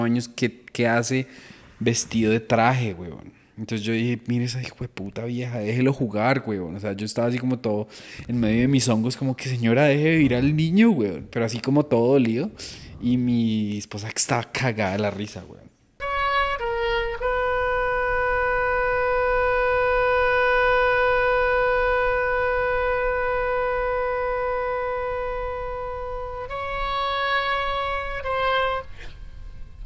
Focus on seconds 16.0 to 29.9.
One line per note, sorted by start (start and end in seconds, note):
16.00 16.58 C#5
16.59 17.17 A#4
17.20 26.49 B4
26.49 28.23 C#5
28.23 28.81 C5